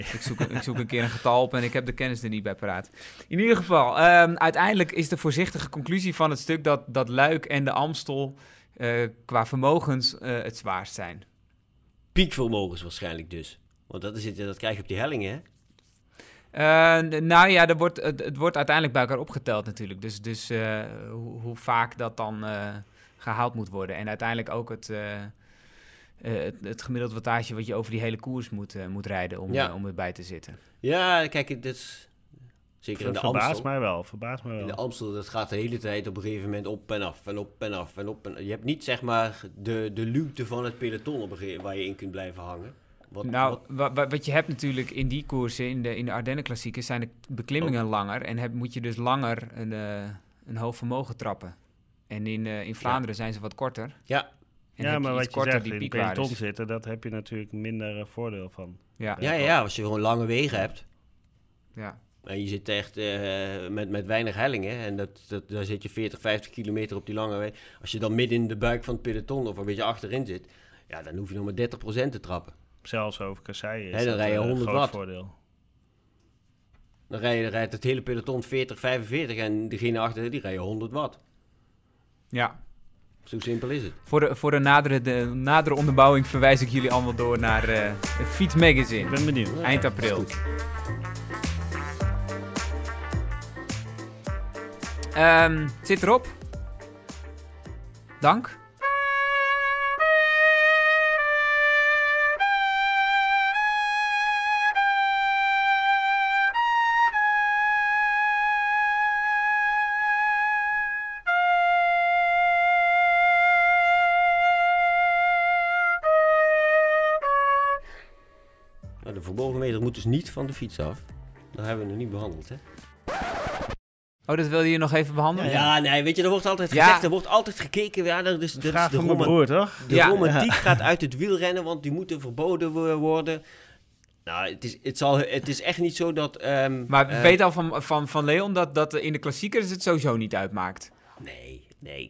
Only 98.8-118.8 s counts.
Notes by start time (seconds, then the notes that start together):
98.81 C#5
99.99 D#5
101.17 D5
102.39 G5
103.53 G#5
104.75 G5
106.53 A#5
107.11 G#5
111.26 F5
116.03 D#5
117.22 C#5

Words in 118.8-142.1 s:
Nou, de verbogen meter moet dus niet van de fiets af. Dat hebben we nog niet behandeld, hè? Oh, dat wilde je nog even behandelen? Ja, nee, weet je, er wordt altijd Ja. gezegd, er wordt altijd gekeken. Ja, dat is, dat is de, van broer, toch? de Ja. romantiek gaat uit het wielrennen, want die moeten verboden wo- worden. Nou, het is, het zal, het is echt niet zo dat... ehm, Maar we eh, weten al van, van, van Leon dat, dat in de klassiekers het sowieso niet uitmaakt. Nee, nee.